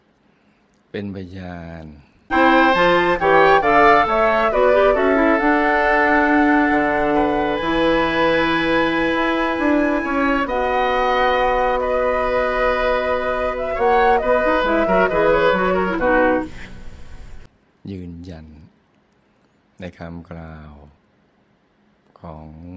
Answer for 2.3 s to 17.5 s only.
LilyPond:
<<
  \new Staff \with { instrumentName = "flute" } { \time 4/4 \tempo 4 = 136 g''4 a''4 g''4 f''4 | e''4 d''4 e''4 fis''4~ | fis''1 | gis''1~ |
gis''2~ gis''8 fis''4.~ | fis''4. dis''2~ dis''8~ | dis''4. e''8 fis''4 dis''4 | e''4 dis''8 cis''4. b'4 | }
  \new Staff \with { instrumentName = "oboe" } { \time 4/4 c''2 cis''4 d''4 | cis''4 b'4 a'2~ | a'2. b'4~ | b'1~ |
b'4. cis''4 dis''4.~ | dis''4. b'2~ b'8~ | b'2 cis''4 b'4~ | b'8 ais'8 b'4. ais'8 fis'4 | }
  \new Staff \with { instrumentName = "clarinet" } { \time 4/4 e'4 f'4 g'4 a'4~ | a'4 fis'8 g'8 fis'8 e'8 d'4~ | d'1 | e'1~ |
e'2~ e'8 fis'4.~ | fis'1~ | fis'1 | e'8 fis'8 gis'4 fis'8. e'16 dis'4 | }
  \new Staff \with { instrumentName = "bassoon" } { \time 4/4 c'4 f4 e4 d4 | a4 b4 cis'4 d'4~ | d'2 d2 | e2.~ e8 e'8~ |
e'8 d'4 cis'4 b4.~ | b1~ | b2 ais4 b8 dis'8 | gis8 fis8 e4 fis4 b,4 | }
>>